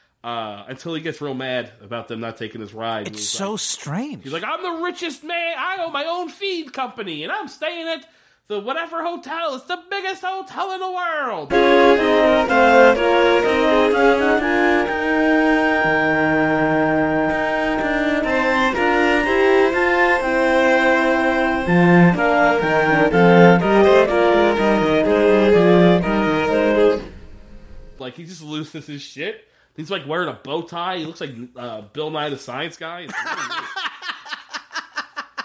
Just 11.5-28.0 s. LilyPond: <<
  \new Staff \with { instrumentName = "clarinet" } { \time 4/4 \tempo 4 = 124 cis''4 dis''4 f''4 cis''4 | dis''4 f''8 fis''8 gis''4 g''4~ | g''1~ | g''2 a''4 ais''4~ |
ais''4 a''4 g''2~ | g''4 a''4 f''4 g''4 | f''4 dis''4 d''4 dis''4 | c''4 d''4 dis''4 c''4 | }
  \new Staff \with { instrumentName = "violin" } { \time 4/4 gis'4. ais'8 c''4 ais'4~ | ais'8 gis'4. ais'2~ | ais'1~ | ais'2 c''4 ais'4 |
c''1~ | c''2 ais'2 | a'4 ais'8 c''8 ais'2 | gis'2 ais'4. gis'8 | }
  \new Staff \with { instrumentName = "horn" } { \time 4/4 f'4 dis'4 c'4 f'4 | dis'4 cis'8 dis'8 f'4 dis'4~ | dis'1~ | dis'2. f'4 |
g'4 f'4 e'2~ | e'4 f'4 d'4 dis'8 d'8 | c'4 g'4 f'4 dis'4~ | dis'4 f'4 dis'2 | }
  \new Staff \with { instrumentName = "cello" } { \time 4/4 cis'4 c'4 a4 ais4 | c'4 cis'4 d'4 dis'4~ | dis'4 dis2. | dis'4 d'4 c'4 d'4 |
e'4 f'4 c'2~ | c'4 f4 ais4 dis4 | f4 g8 a8 ais8 gis8 g8 dis8 | gis8 g8 f4 g8 dis8 gis4 | }
>>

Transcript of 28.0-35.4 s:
Like he just loses his shit. He's like wearing a bow tie. He looks like uh, Bill Nye the Science Guy. It's really weird.